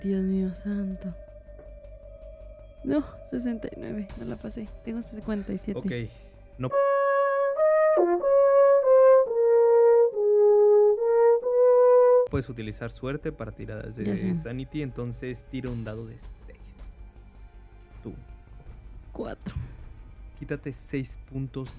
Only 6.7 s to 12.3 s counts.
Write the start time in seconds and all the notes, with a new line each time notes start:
6.70 C#5
7.56 D#5
7.97 F4
8.20 C#5
8.83 C5
9.26 A#4
10.12 G#4
10.97 A#4
11.42 B4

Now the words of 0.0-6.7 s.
Dios mío santo. No, 69, no la pasé. Tengo 57. Ok. No